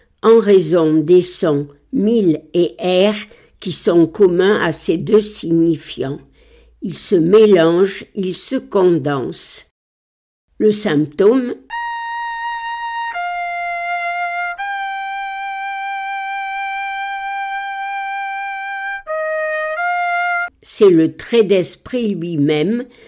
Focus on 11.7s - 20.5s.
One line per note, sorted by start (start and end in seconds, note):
11.70 13.13 A#5
13.13 14.56 F5
14.57 19.03 G5
19.06 19.76 D#5
19.76 20.48 F5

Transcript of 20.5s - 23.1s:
c'est le trait d'esprit lui-même,